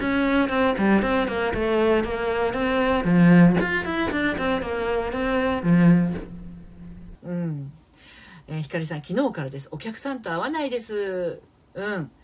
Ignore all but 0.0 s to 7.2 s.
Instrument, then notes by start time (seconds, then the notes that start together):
cello
0.00 C#4
0.49 C4
0.78 G3
1.01 C4
1.27 A#3
1.54 A3
2.03 A#3
2.53 C4
3.04 F3
3.60 F4
3.85 E4
4.11 D4
4.38 C4
4.61 A#3
5.12 C4
5.62 F3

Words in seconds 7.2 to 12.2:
うん。えー、ひかりさん昨日からです。お客さんと会わないです。うん。